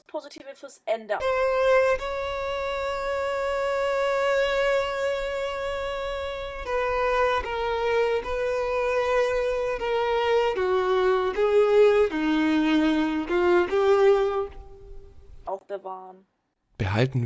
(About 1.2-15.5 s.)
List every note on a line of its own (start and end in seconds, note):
1.20 1.98 C5
1.98 6.65 C#5
6.65 7.43 B4
7.44 8.22 A#4
8.24 9.79 B4
9.79 10.55 A#4
10.55 11.33 F#4
11.35 12.11 G#4
12.11 13.27 D#4
13.28 13.67 F4
13.69 14.47 G4